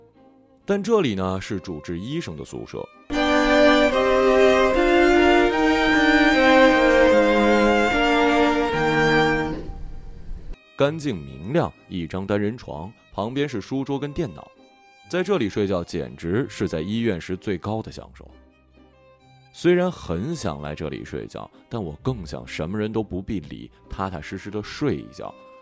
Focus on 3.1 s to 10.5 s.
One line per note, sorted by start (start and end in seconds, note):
3.10 3.92 B3
3.10 3.90 D4
3.10 3.90 D5
3.10 3.92 G5
3.90 4.72 C4
3.90 4.72 G4
3.90 5.10 C5
3.90 4.73 D#5
4.74 5.50 D4
4.74 5.53 F4
4.74 5.52 F5
5.14 6.33 A#4
5.50 5.90 D#4
5.50 7.91 D#4
5.50 7.11 G5
5.94 6.34 D4
6.33 6.72 C4
6.33 7.93 C5
6.72 7.10 A#3
7.10 7.90 G#3
7.10 8.71 F5
7.91 8.72 A#3
7.91 8.71 D4
7.91 9.53 A#4
8.72 9.53 D#3
8.72 9.54 A#3
8.72 9.53 G5